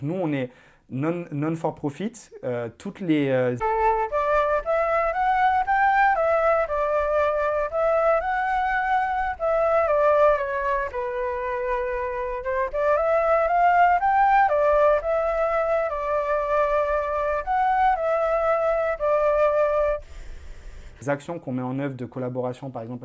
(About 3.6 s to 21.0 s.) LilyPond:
\new Staff \with { instrumentName = "flute" } { \time 4/4 \tempo 4 = 117 a'4 d''4 e''4 fis''4 | g''4 e''4 d''2 | e''4 fis''2~ fis''16 e''8.~ | e''16 d''4 cis''4 b'4.~ b'16~ |
b'4~ b'16 c''8 d''8 e''4 f''8.~ | f''16 g''4 d''4 e''4.~ e''16 | d''2. fis''4 | e''2 d''2 | }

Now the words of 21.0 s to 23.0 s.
actions qu'on met en œuvre de collaboration, par exemple